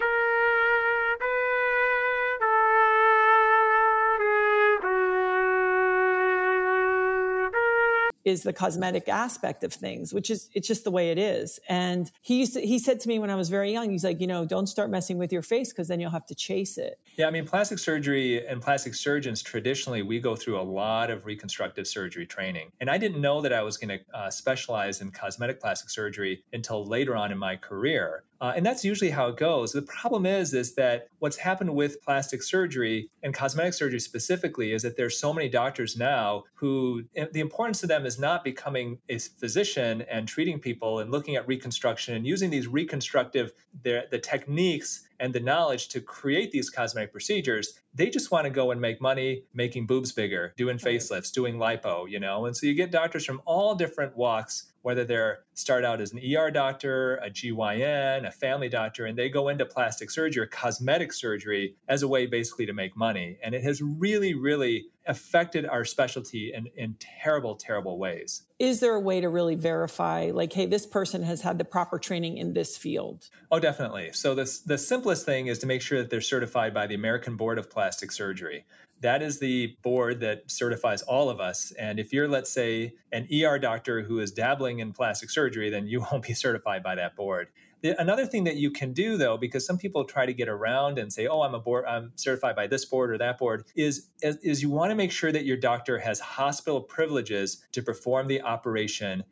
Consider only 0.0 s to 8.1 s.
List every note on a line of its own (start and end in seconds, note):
0.00 1.19 A#4
1.20 2.39 B4
2.39 4.18 A4
4.18 4.78 G#4
4.82 7.52 F#4
7.53 8.10 A#4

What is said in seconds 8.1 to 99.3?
is the cosmetic aspect of things, which is, it's just the way it is. And he used to, he said to me when I was very young, he's like, you know, don't start messing with your face because then you'll have to chase it. Yeah. I mean, plastic surgery and plastic surgeons, traditionally, we go through a lot of reconstructive surgery training. And I didn't know that I was going to uh, specialize in cosmetic plastic surgery until later on in my career. Uh, and that's usually how it goes. The problem is, is that what's happened with plastic surgery and cosmetic surgery specifically is that there's so many doctors now who the importance to them is not becoming a physician and treating people and looking at reconstruction and using these reconstructive the, the techniques and the knowledge to create these cosmetic procedures. They just want to go and make money making boobs bigger, doing facelifts, doing lipo, you know. And so you get doctors from all different walks whether they're start out as an ER doctor, a GYN, a family doctor, and they go into plastic surgery or cosmetic surgery as a way basically to make money. And it has really, really affected our specialty in, in terrible, terrible ways. Is there a way to really verify, like, hey, this person has had the proper training in this field? Oh, definitely. So the, the simplest thing is to make sure that they're certified by the American Board of Plastic Surgery. That is the board that certifies all of us. And if you're, let's say, an ER doctor who is dabbling in plastic surgery, then you won't be certified by that board. Another thing that you can do, though, because some people try to get around and say, "Oh, I'm a board, I'm certified by this board or that board," is is you want to make sure that your doctor has hospital privileges to perform the operation